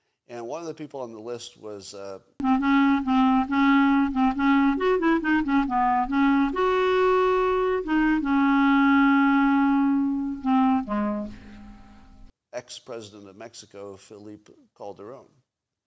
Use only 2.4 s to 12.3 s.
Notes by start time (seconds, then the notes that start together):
2.40 C4
2.59 C#4
3.03 C4
3.48 C#4
4.11 C4
4.35 C#4
4.77 F#4
4.98 E4
5.21 D#4
5.43 C#4
5.66 B3
6.07 C#4
6.53 F#4
7.83 D#4
8.21 C#4
10.41 C4
10.84 G#3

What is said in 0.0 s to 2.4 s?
And one of the people on the list was uh,